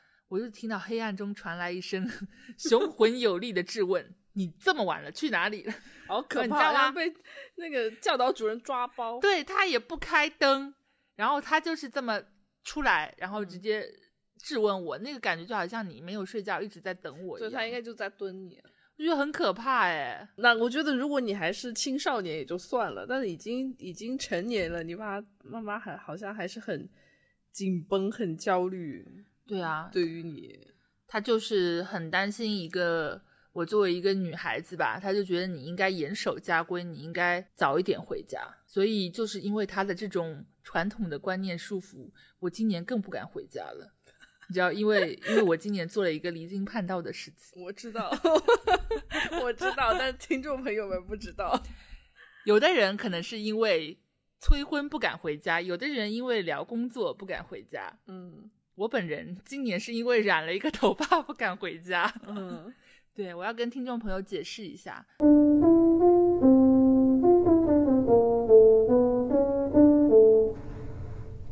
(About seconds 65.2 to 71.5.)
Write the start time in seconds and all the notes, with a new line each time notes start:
65.20 D4
65.61 E4
65.99 F4
66.41 C4
67.22 F4
67.45 E4
67.66 D4
67.85 C4
68.07 A#3
68.47 A3
68.88 B3
69.30 C#4
69.73 D4
70.09 A3